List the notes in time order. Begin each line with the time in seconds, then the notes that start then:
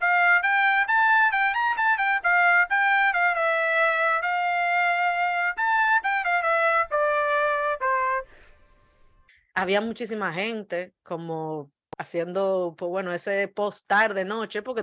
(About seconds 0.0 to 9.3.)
0.00 F5
0.42 G5
0.87 A5
1.31 G5
1.54 A#5
1.76 A5
1.97 G5
2.23 F5
2.69 G5
3.13 F5
3.34 E5
4.22 F5
5.56 A5
6.03 G5
6.24 F5
6.42 E5
6.91 D5
7.80 C5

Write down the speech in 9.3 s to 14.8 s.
Había muchísima gente, como haciendo, pues bueno, ese post tarde, noche, porque